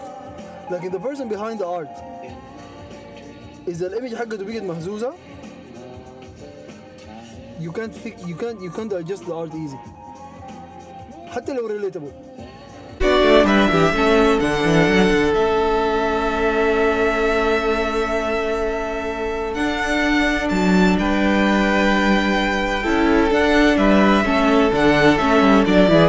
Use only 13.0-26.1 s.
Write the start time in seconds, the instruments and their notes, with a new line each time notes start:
13.00 cello B3, viola D4, violin F#4 D5
13.22 cello A3
13.43 cello G3, violin B4 E5
13.71 cello E3, violin G4
13.92 cello A3, viola C#4, violin A4
14.39 cello D3, viola D4, violin F#5
14.64 cello E3
14.87 cello F#3
15.11 cello D3
15.34 cello A3, viola C#4, violin E5
19.54 viola D4, cello D4, violin F#5
20.49 cello F#3, violin A5
20.98 cello G3, violin B4 G5
22.83 cello C#4, viola E4, violin A4
23.30 viola D4, cello D4, violin F#5
23.77 cello G3, violin B4 E5
24.24 cello A3, viola C#4, violin A4
24.71 cello D3, viola D4, violin F#5
25.17 cello A3, viola C#4, violin E5
25.40 cello G3
25.65 cello F#3, viola D4, violin D5
25.87 cello E3, viola E4, violin G#4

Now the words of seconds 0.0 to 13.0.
لكن the person behind the art اذا الايمج حقته بقت مهزوزه you can't fix, you can't you can't adjust the art easy حتى لو relatable